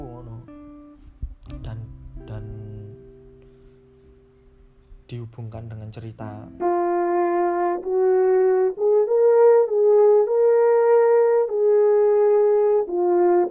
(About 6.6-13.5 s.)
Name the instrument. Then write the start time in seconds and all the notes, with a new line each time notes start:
horn
6.60 F4
7.82 F#4
8.77 G#4
9.07 A#4
9.67 G#4
10.27 A#4
11.48 G#4
12.87 F4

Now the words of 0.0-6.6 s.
ngono. Dan dan dihubungkan dengan cerita